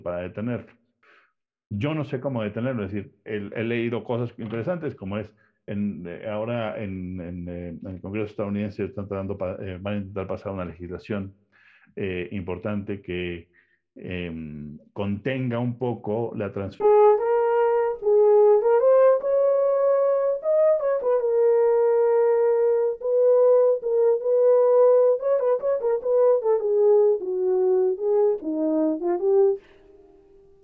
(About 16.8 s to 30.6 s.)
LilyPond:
\new Staff \with { instrumentName = "horn" } { \time 4/4 \tempo 4 = 150 gis'4 ais'2 gis'4~ | gis'8 ais'8 c''4 cis''2~ | cis''4 dis''4 cis''8 b'8 ais'4~ | ais'2.~ ais'8 b'8~ |
b'4. ais'4 b'4.~ | b'4 cis''8 b'8 cis''8 ais'8 b'4 | a'8 gis'4. fis'2 | gis'4 dis'4. f'8 g'4 | }